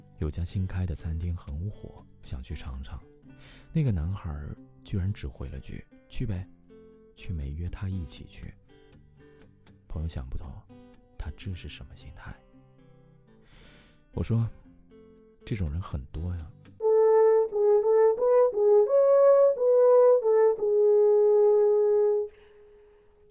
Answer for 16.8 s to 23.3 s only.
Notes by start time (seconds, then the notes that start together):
16.80 A4
17.51 G#4
17.82 A4
18.17 B4
18.52 G#4
18.86 C#5
19.56 B4
20.22 A4
20.58 G#4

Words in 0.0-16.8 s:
有家新开的餐厅很火，想去尝尝。那个男孩居然只回了句“去呗”，却没约他一起去。朋友想不通，他这是什么心态？我说，这种人很多呀，